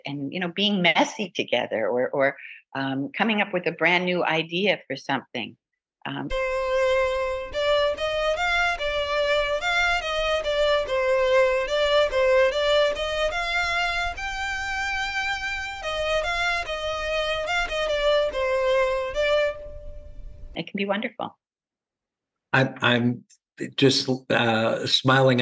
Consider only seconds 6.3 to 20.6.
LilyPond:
\new Staff \with { instrumentName = "violin" } { \time 4/4 \tempo 4 = 145 c''2. d''4 | dis''4 f''4 d''2 | f''4 dis''4 d''4 c''4~ | c''4 d''4 c''4 d''4 |
dis''4 f''2 g''4~ | g''2. dis''4 | f''4 dis''2 f''8 dis''8 | d''4 c''2 d''4 | }